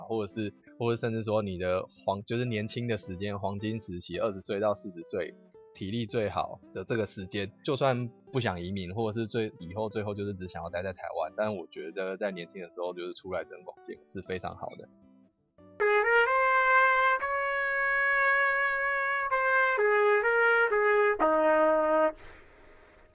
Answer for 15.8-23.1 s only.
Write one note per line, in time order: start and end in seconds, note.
15.80 16.03 G#4
16.03 16.26 A#4
16.26 17.20 C5
17.20 19.30 C#5
19.30 19.77 C5
19.78 20.22 G#4
20.22 20.69 A#4
20.70 21.17 G#4
21.20 22.14 D#4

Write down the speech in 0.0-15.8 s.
或者是，或者甚至说你的黄，就是年轻的时间，黄金时期，二十岁到四十岁，体力最好的这个时间，就算不想移民，或者是最以后最后就是只想要待在台湾，但是我觉得在年轻的时候就是出来增广见是非常好的。